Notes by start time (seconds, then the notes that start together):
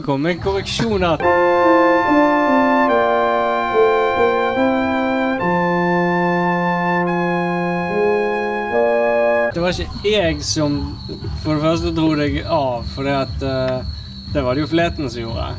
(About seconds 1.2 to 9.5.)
1.20 F4 C5 A5
1.62 E4
2.04 D4 D5
2.46 C4
2.88 A#3 G5
3.67 A3 C5
4.16 A#3
4.55 C4 E4
5.38 F3 F4 A5
7.06 G#5
7.89 G#3
8.70 A#3 D5